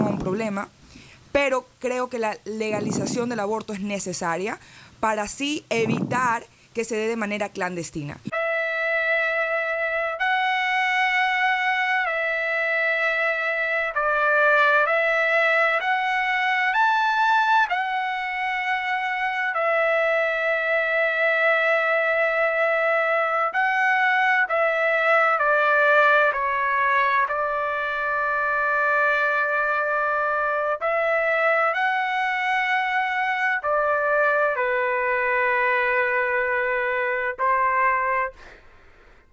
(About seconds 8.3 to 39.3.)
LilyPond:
\new Staff \with { instrumentName = "trumpet" } { \time 4/4 \tempo 4 = 64 e''2 fis''2 | e''2 d''4 e''4 | fis''4 a''4 fis''2 | e''1~ |
e''16 fis''4 e''4 d''4 cis''8.~ | cis''16 d''2.~ d''8. | e''4 fis''2 d''4 | b'2. c''4 | }